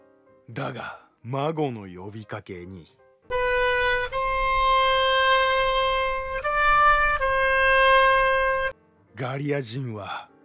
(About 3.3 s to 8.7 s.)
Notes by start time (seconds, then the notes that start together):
3.30 B4
4.11 C5
6.43 D5
7.20 C5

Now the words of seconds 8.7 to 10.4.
ガリア人は